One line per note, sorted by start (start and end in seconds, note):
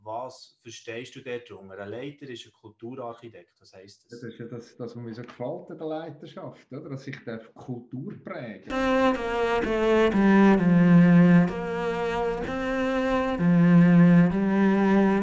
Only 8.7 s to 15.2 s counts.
8.70 9.15 C4
9.15 9.62 A#3
9.65 10.11 A3
10.13 10.58 G3
10.58 11.48 F3
11.48 12.42 A#3
12.47 13.38 C4
13.38 14.30 F3
14.30 15.22 G3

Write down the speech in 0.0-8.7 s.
Was verstehst du darunter? Ein Leiter ist ein Kulturarchitekt, was heisst das? Das ist ja das, das was mir so gefällt an der Leiterschaft, oder? dass ich Kultur präge.